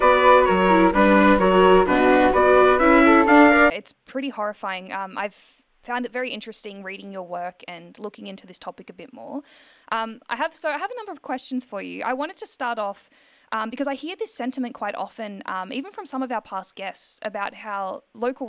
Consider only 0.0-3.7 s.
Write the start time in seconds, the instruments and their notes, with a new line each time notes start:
0.00 bassoon B3, viola F#4, flute B4, trumpet D5
0.44 bassoon F#3, flute A#4, trumpet C#5
0.69 viola E4
0.93 bassoon G3, viola D4, trumpet B4, flute B4
1.39 bassoon F#3, viola F#4, flute A#4, trumpet C#5
1.85 bassoon B2, viola D4, flute F#4, trumpet B4
2.32 bassoon B3, viola F#4, flute B4, trumpet D5
2.78 bassoon C#4, viola E4, trumpet E5
3.05 flute A4
3.26 bassoon D4, viola D4, trumpet F5
3.50 viola A#4, flute D5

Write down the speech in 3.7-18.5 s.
it's pretty horrifying. Um, I've found it very interesting reading your work and looking into this topic a bit more. Um, I have so I have a number of questions for you. I wanted to start off um, because I hear this sentiment quite often, um, even from some of our past guests, about how local